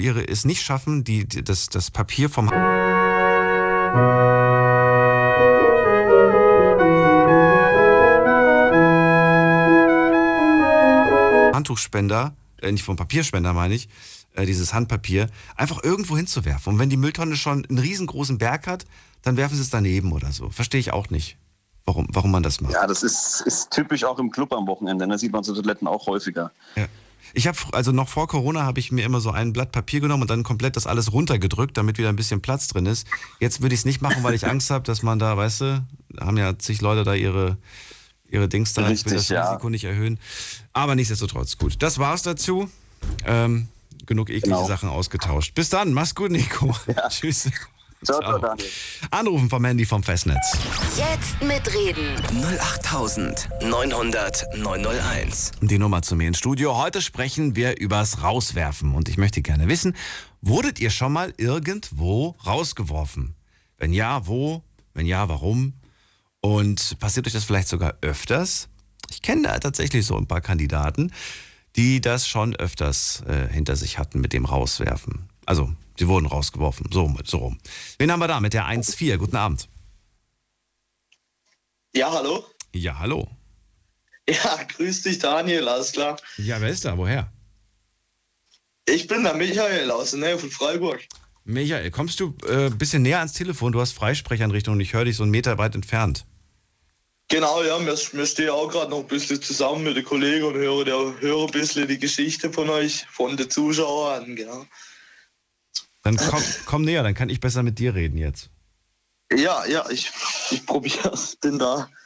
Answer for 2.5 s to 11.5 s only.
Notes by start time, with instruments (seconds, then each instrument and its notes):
2.50 tuba F#3, trombone F#4, horn A#4, trumpet C#5
3.93 tuba B2, horn B4, trumpet D#5
5.36 tuba B3
5.60 tuba A#3
5.83 tuba G#3, trombone G#4
6.07 tuba G3, trombone A#4, horn C#5
6.29 tuba G#3, trombone G#4, horn B4
6.56 tuba F#3
6.78 tuba E3, trombone F#4, trumpet F#5
7.02 tuba D#3
7.26 tuba E3, trumpet G#5
7.48 tuba F#3
7.72 tuba G#3, trombone E4
8.00 tuba A#3
8.24 tuba B3, trumpet F#5
8.44 trombone D#4
8.67 tuba E3, trombone E4, trumpet G#5
9.65 tuba E4
9.87 trumpet F#5
10.11 trumpet G#5
10.37 tuba D#4
10.58 tuba C#4, trombone D#4, horn D#5
10.80 tuba C4
11.06 tuba C#4, trombone E4, horn G#4
11.31 tuba B3, trombone D#4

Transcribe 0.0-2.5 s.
ihre es nicht schaffen, die, die das, das Papier vom